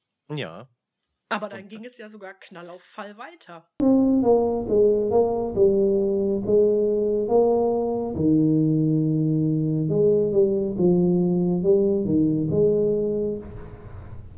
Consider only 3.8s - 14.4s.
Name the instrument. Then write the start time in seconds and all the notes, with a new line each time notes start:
tuba
3.80 C4
4.22 A#3
4.68 G#3
5.10 A#3
5.55 G3
6.46 G#3
7.28 A#3
8.15 D#3
9.89 G#3
10.32 G3
10.78 F3
11.63 G3
12.05 D#3
12.50 G#3